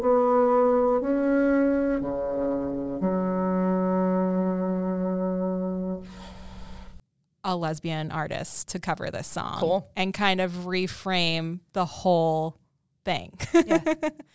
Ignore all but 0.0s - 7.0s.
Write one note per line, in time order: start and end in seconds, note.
0.00 1.00 B3
1.00 2.00 C#4
2.00 3.00 C#3
3.00 6.00 F#3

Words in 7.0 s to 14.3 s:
a lesbian artist to cover this song Cool. and kind of reframe the whole thing. Yeah.